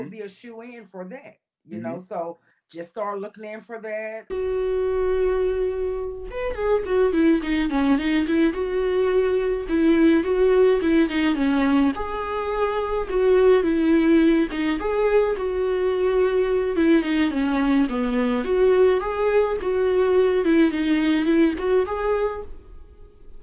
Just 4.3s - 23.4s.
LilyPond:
\new Staff \with { instrumentName = "viola" } { \time 4/4 \tempo 4 = 106 fis'2.~ fis'8 b'8 | gis'8 fis'8 e'8 dis'8 cis'8 dis'8 e'8 fis'8~ | fis'4. e'4 fis'4 e'8 | dis'8 cis'4 gis'2 fis'8~ |
fis'8 e'4. dis'8 gis'4 fis'8~ | fis'2 e'8 dis'8 cis'4 | b4 fis'4 gis'4 fis'4~ | fis'8 e'8 dis'4 e'8 fis'8 gis'4 | }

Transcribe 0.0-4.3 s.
would be a shoe in for that, you mm-hmm. know. So just start looking in for that.